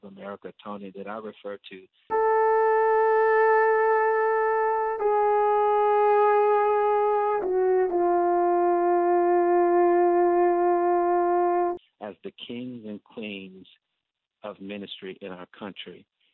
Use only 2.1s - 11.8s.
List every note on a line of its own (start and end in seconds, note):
2.10 4.99 A4
4.99 7.41 G#4
7.42 7.89 F#4
7.89 11.76 F4